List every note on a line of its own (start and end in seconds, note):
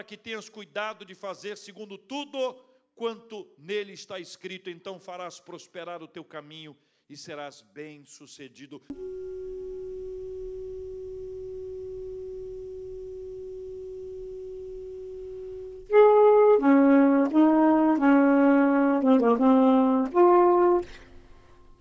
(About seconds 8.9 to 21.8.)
8.90 15.88 F#4
15.89 16.58 G#4
16.58 17.28 C#4
17.31 17.97 D#4
17.97 19.02 C#4
19.02 19.20 C4
19.20 19.37 A#3
19.38 20.08 C4
20.11 20.81 F4